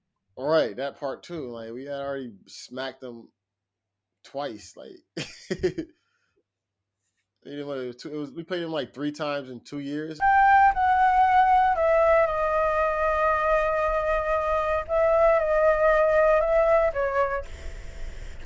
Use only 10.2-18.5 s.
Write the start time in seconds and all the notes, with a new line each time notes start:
10.20 G5
10.73 F#5
11.75 E5
12.26 D#5
14.87 E5
15.39 D#5
16.40 E5
16.93 C#5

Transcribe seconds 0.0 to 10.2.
All right, that part too. Like we had already smacked them twice. Like it was, two, it was we played them like three times in two years.